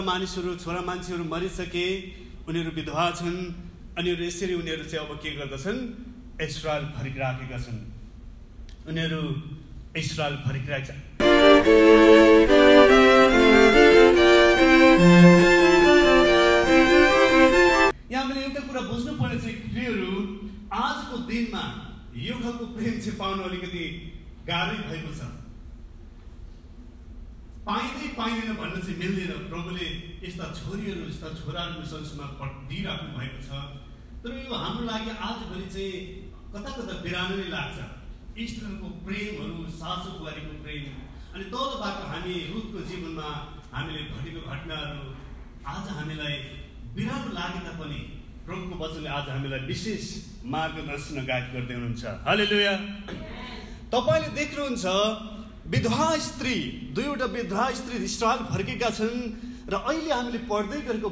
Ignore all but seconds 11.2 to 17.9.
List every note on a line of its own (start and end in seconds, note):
11.20 11.64 A#3
11.20 11.64 D4
11.20 11.41 F4
11.20 11.62 D5
11.41 11.62 G4
11.63 12.47 A3
11.63 12.48 E4
11.63 12.46 A4
11.63 12.47 C#5
12.46 12.89 B3
12.46 12.85 D4
12.46 13.30 G4
12.46 12.89 D5
12.85 13.69 C4
12.85 13.32 C4
12.85 13.28 E5
13.28 13.73 A3
13.28 13.51 F4
13.28 14.11 F5
13.51 13.72 G4
13.72 13.94 D4
13.72 14.58 F4
13.72 14.14 A4
13.94 14.14 C4
14.14 14.56 A#3
14.14 14.55 D5
14.14 14.98 G5
14.55 14.97 C4
14.55 14.99 E4
14.55 15.81 C5
14.97 15.39 F3
14.97 16.67 F4
14.97 16.24 A5
15.42 15.61 F4
15.61 15.82 E4
15.84 16.04 D4
15.84 16.64 D5
16.04 16.25 C4
16.25 16.67 A#3
16.25 17.51 G5
16.64 16.89 C4
16.64 16.87 E4
16.64 17.90 C5
16.87 17.11 D4
16.87 17.08 F4
17.08 17.31 E4
17.08 17.29 G4
17.31 17.52 C4
17.31 17.51 E4
17.51 17.72 F4
17.51 17.69 F4
17.51 17.91 A5
17.69 17.90 E4
17.69 17.91 G4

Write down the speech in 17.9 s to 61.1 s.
यहाँ हामीले एउटा कुरा बुझ्नुपर्ने चाहिँ प्रियहरू आजको दिनमा यो खालको प्रेम चाहिँ पाउनु अलिकति गाह्रै भएको छ। पाइँदै पाइँदैन भन्न चाहिँ मिल्दैन। प्रभुले यस्ता छोरीहरू यस्ता छोराहरू संसारमा दिइराख्नु भएको छ। तर यो हाम्रो लागि आजभोलि चाहिँ कता कता बिरानो नै लाग्छ। स्त्रीहरूको प्रेमहरू सासु बुहारीको प्रेम। अनि तलबाट हामी रुखको जीवनमा हामीले घटेको घटनाहरू आज हामीलाई बिरानो लागे तापनि प्रभुको वचनले आज हामीलाई विशेष मार्गदर्शन गाइड गर्दै हुनुहुन्छ। हले तपाईँले देख्नुहुन्छ विधवा स्त्री दुईवटा विधवा स्त्री इस्रायल फर्केका छन् र अहिले हामीले पढ्दै गरेको